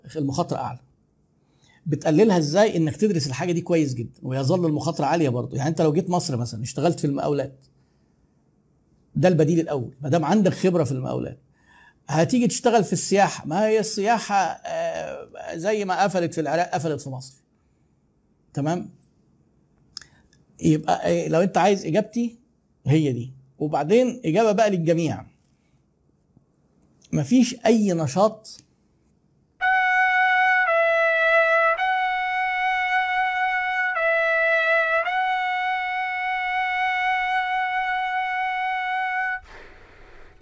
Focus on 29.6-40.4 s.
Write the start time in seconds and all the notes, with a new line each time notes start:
29.60 F#5
30.66 E5
31.77 F#5
33.95 E5
35.04 F#5